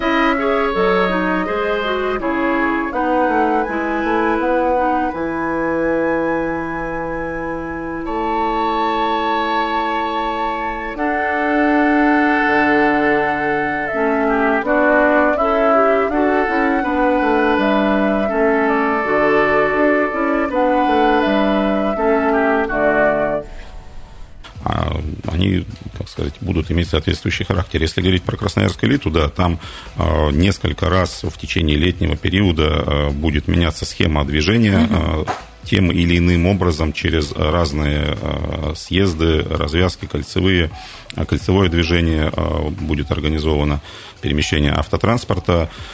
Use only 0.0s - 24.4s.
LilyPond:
<<
  \new Staff \with { instrumentName = "flute" } { \time 4/4 \tempo 4 = 82 e''4 dis''2 cis''4 | fis''4 gis''4 fis''4 gis''4~ | gis''2. a''4~ | a''2. fis''4~ |
fis''2. e''4 | d''4 e''4 fis''2 | e''4. d''2~ d''8 | fis''4 e''2 d''4 | }
  \new Staff \with { instrumentName = "oboe" } { \time 4/4 dis''8 cis''4. c''4 gis'4 | b'1~ | b'2. cis''4~ | cis''2. a'4~ |
a'2.~ a'8 g'8 | fis'4 e'4 a'4 b'4~ | b'4 a'2. | b'2 a'8 g'8 fis'4 | }
  \new Staff \with { instrumentName = "clarinet" } { \time 4/4 e'8 gis'8 a'8 dis'8 gis'8 fis'8 e'4 | dis'4 e'4. dis'8 e'4~ | e'1~ | e'2. d'4~ |
d'2. cis'4 | d'4 a'8 g'8 fis'8 e'8 d'4~ | d'4 cis'4 fis'4. e'8 | d'2 cis'4 a4 | }
  \new Staff \with { instrumentName = "bassoon" } { \time 4/4 cis'4 fis4 gis4 cis4 | b8 a8 gis8 a8 b4 e4~ | e2. a4~ | a2. d'4~ |
d'4 d2 a4 | b4 cis'4 d'8 cis'8 b8 a8 | g4 a4 d4 d'8 cis'8 | b8 a8 g4 a4 d4 | }
>>